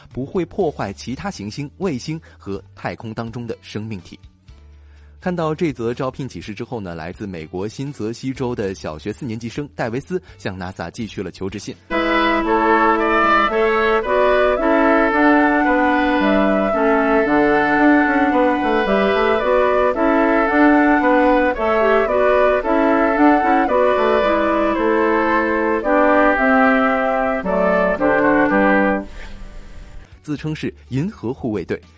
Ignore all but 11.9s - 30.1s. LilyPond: <<
  \new Staff \with { instrumentName = "flute" } { \time 4/4 \tempo 4 = 112 e''4 cis''4 e''2 | d''4 e''4 fis''2 | e''2 fis''2~ | fis''4 e''4 d''4 e''4 |
fis''2 e''4 d''4 | e''4 fis''4 d''2 | c''2 d''4 e''4~ | e''4 d''4 c''4 b'4 | }
  \new Staff \with { instrumentName = "oboe" } { \time 4/4 b'4 a'4 d''4 cis''4 | b'4 a'2 b'4~ | b'4 a'2. | b'2. a'4~ |
a'4 b'4 cis''4 b'4 | a'2 b'2 | a'2 g'2~ | g'4 a'4 g'8 fis'8 g'4 | }
  \new Staff \with { instrumentName = "clarinet" } { \time 4/4 e'2. a'4 | fis'4 e'4 d'2~ | d'4 cis'4 d'2~ | d'4 g'4 fis'4 e'4 |
d'2 a'8 g'8 fis'4 | e'4 d'8 e'8 fis'4 e'4~ | e'2 d'4 c'4~ | c'4 a4 d'2 | }
  \new Staff \with { instrumentName = "bassoon" } { \time 4/4 gis4 a4. gis8 a4 | b4 cis'4 d'4 b4 | g4 a4 d4 d'8 cis'8 | b8 a8 g8 a8 b4 cis'4 |
d'4 b4 a4 b4 | cis'4 d'8 cis'8 b8 a8 gis4 | a2 b4 c'4~ | c'4 fis4 d4 g4 | }
>>